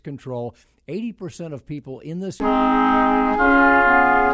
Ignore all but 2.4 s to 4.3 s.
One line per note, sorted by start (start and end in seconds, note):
2.40 3.37 G#3
2.40 3.38 C4
2.40 3.37 D#4
2.40 4.33 G#4
3.37 4.33 C#3
3.37 3.86 C#4
3.37 4.33 F4
3.86 4.33 B3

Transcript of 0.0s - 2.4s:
Control, 80% of people in this